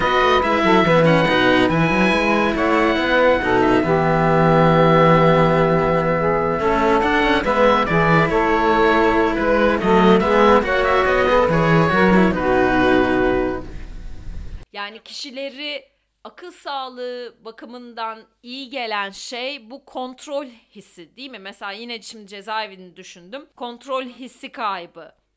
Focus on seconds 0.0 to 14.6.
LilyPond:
<<
  \new Staff \with { instrumentName = "oboe" } { \time 4/4 \tempo 4 = 141 dis''4 e''4. fis''4. | gis''2 fis''2~ | fis''8 e''2.~ e''8~ | e''1~ |
e''8 fis''4 e''4 d''4 cis''8~ | cis''2 b'4 dis''4 | e''4 fis''8 e''8 dis''4 cis''4~ | cis''4 b'2. | }
  \new Staff \with { instrumentName = "saxophone" } { \time 4/4 b'4. a'8 b'2~ | b'2 cis''4 b'4 | a'4 g'2.~ | g'2~ g'8 gis'4 a'8~ |
a'4. b'4 gis'4 a'8~ | a'2 b'4 a'4 | gis'4 cis''4. b'4. | ais'4 fis'2. | }
  \new Staff \with { instrumentName = "cello" } { \time 4/4 fis'4 e'4 b8 cis'8 dis'4 | e'1 | dis'4 b2.~ | b2.~ b8 cis'8~ |
cis'8 d'8 cis'8 b4 e'4.~ | e'2. a4 | b4 fis'4. gis'16 a'16 gis'4 | fis'8 e'8 dis'2. | }
  \new Staff \with { instrumentName = "cello" } { \time 4/4 b8 a8 gis8 fis8 e4 b,4 | e8 fis8 gis4 a4 b4 | b,4 e2.~ | e2.~ e8 a8~ |
a8 d'4 gis4 e4 a8~ | a2 gis4 fis4 | gis4 ais4 b4 e4 | fis4 b,2. | }
>>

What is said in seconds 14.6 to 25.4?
Yani kişileri akıl sağlığı bakımından iyi gelen şey bu kontrol hissi değil mi? Mesela yine şimdi cezaevini düşündüm. Kontrol hissi kaybı.